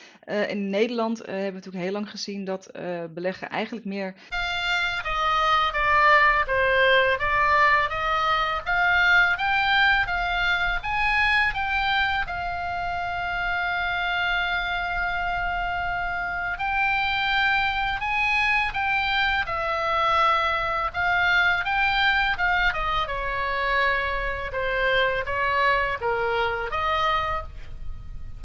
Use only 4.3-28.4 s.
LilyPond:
\new Staff \with { instrumentName = "oboe" } { \time 4/4 \tempo 4 = 83 f''4 dis''4 d''4 c''4 | d''4 dis''4 f''4 g''4 | f''4 gis''4 g''4 f''4~ | f''1~ |
f''4 g''2 gis''4 | g''4 e''2 f''4 | g''4 f''8 dis''8 cis''2 | c''4 cis''4 ais'4 dis''4 | }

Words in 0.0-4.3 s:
Eh, in Nederland eh, hebben we natuurlijk heel lang gezien dat beleggen eigenlijk meer,